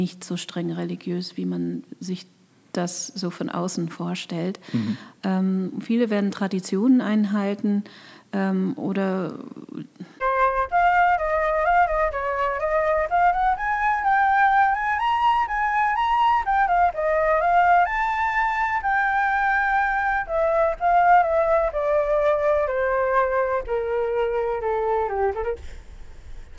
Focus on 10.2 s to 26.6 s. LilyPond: \new Staff \with { instrumentName = "flute" } { \time 4/4 \tempo 4 = 125 c''4 f''4 dis''4 f''8 dis''8 | cis''4 dis''4 f''8 fis''8 gis''4 | g''4. gis''8 ais''4 gis''4 | ais''4 g''8 f''8 dis''4 f''4 |
a''2 g''2~ | g''4 e''4 f''4 e''4 | d''2 c''2 | ais'2 a'4 g'8 a'16 ais'16 | }